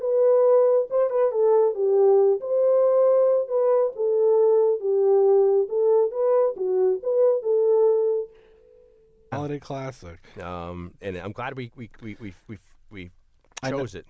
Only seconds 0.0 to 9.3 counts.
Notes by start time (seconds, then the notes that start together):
0.00 B4
0.90 C5
1.10 B4
1.31 A4
1.74 G4
2.40 C5
3.48 B4
3.95 A4
4.80 G4
5.69 A4
6.11 B4
6.56 F#4
7.02 B4
7.42 A4